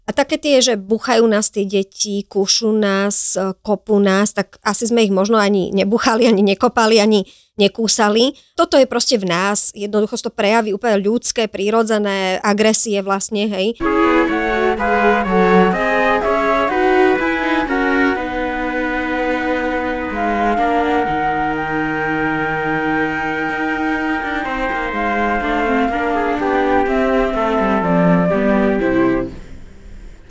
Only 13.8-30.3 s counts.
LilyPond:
<<
  \new Staff \with { instrumentName = "flute" } { \time 4/4 \tempo 4 = 124 cis''4 fis''4 f''4 fis''4 | gis''4 e''4 fis''4 gis''4 | fis''1~ | fis''4 f''4. fis''4. |
g''1~ | g''2. f''4~ | f''2 g''4 e''4~ | e''4 d''2 c''4 | }
  \new Staff \with { instrumentName = "trumpet" } { \time 4/4 gis'4 cis''4 b'4 cis''4 | dis''4 cis''4 b'2 | ais'4 b'2.~ | b'2 ais'2~ |
ais'1~ | ais'2 c''2~ | c''4 ais'8 gis'8 g'2 | a'2 g'2 | }
  \new Staff \with { instrumentName = "viola" } { \time 4/4 e'4. fis'8 gis'4 a'4 | gis'2 fis'4 e'8 dis'8 | cis'4 dis'2.~ | dis'2 d'4 dis'4~ |
dis'1~ | dis'1 | d'8 c'8 d'2 c'4~ | c'2 b4 e'4 | }
  \new Staff \with { instrumentName = "cello" } { \time 4/4 cis'8 b8 a4 gis4 fis4 | c'4 cis'4 dis'4 e'4 | fis'4 b2.~ | b4 gis4 ais4 dis4~ |
dis1 | dis'4. d'8 c'8 ais8 gis4 | a4 ais4 b4 c'4 | a8 g8 f4 g4 c4 | }
>>